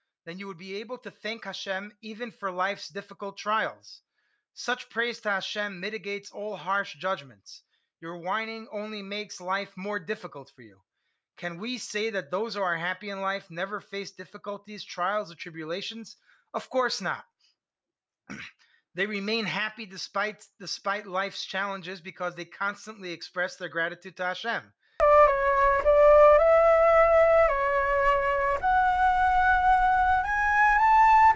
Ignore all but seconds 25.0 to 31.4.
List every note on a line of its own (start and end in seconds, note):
25.00 25.27 D5
25.27 25.82 C#5
25.84 26.38 D5
26.38 27.48 E5
27.48 28.58 C#5
28.60 30.23 F#5
30.23 30.78 G#5
30.78 31.33 A5